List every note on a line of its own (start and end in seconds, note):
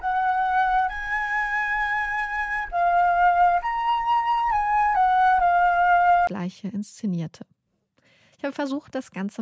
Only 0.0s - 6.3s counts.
0.00 0.88 F#5
0.88 2.67 G#5
2.71 3.61 F5
3.61 4.51 A#5
4.51 4.95 G#5
4.95 5.39 F#5
5.40 6.27 F5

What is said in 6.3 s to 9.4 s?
Leiche inszenierte. Ich habe versucht, das Ganze